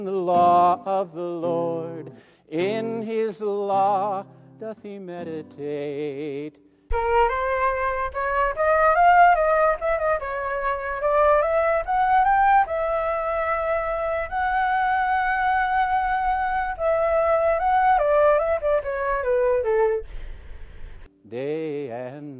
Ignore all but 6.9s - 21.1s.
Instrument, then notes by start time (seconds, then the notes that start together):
flute
6.92 A#4
7.28 C5
8.13 C#5
8.55 D#5
8.95 F5
9.35 D#5
9.80 E5
9.98 D#5
10.19 C#5
11.01 D5
11.42 E5
11.85 F#5
12.24 G5
12.66 E5
14.29 F#5
16.77 E5
17.59 F#5
17.98 D5
18.39 E5
18.61 D5
18.83 C#5
19.23 B4
19.63 A4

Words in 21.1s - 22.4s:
day and